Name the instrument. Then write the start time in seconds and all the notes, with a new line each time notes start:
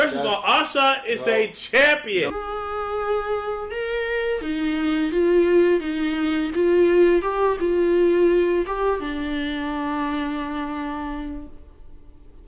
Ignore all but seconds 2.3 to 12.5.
viola
2.30 G#4
3.71 A#4
4.41 D#4
5.11 F4
5.80 D#4
6.54 F4
7.22 G4
7.59 F4
8.66 G4
9.00 D4